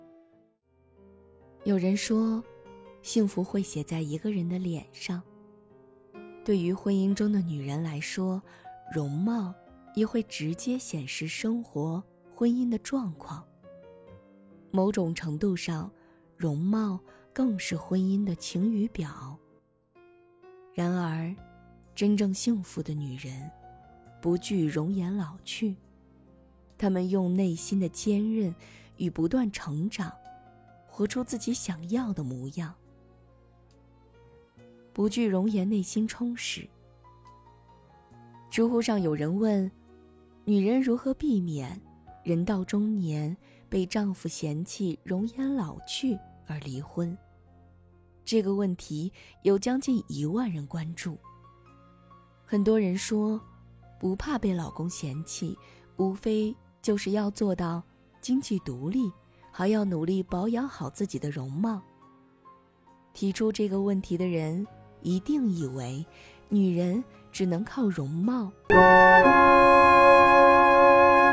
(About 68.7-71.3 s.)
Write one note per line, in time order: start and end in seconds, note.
68.70 69.23 F#3
68.70 69.22 F#4
68.70 71.32 C#5
68.70 69.23 A5
69.22 71.32 C#4
69.22 71.32 F4
69.22 71.32 G#5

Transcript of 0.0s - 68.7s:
有人说，幸福会写在一个人的脸上。对于婚姻中的女人来说，容貌也会直接显示生活、婚姻的状况。某种程度上，容貌更是婚姻的晴雨表。然而，真正幸福的女人，不惧容颜老去，她们用内心的坚韧与不断成长，活出自己想要的模样。不惧容颜，内心充实。知乎上有人问：“女人如何避免人到中年被丈夫嫌弃容颜老去而离婚？”这个问题有将近一万人关注。很多人说，不怕被老公嫌弃，无非就是要做到经济独立，还要努力保养好自己的容貌。提出这个问题的人。一定以为，女人只能靠容貌